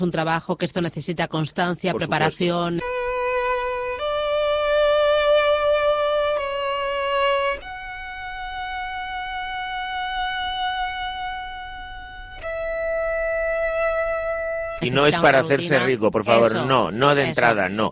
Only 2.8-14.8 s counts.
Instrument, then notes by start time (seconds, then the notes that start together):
violin
2.80 B4
3.98 D5
6.37 C#5
7.61 F#5
12.42 E5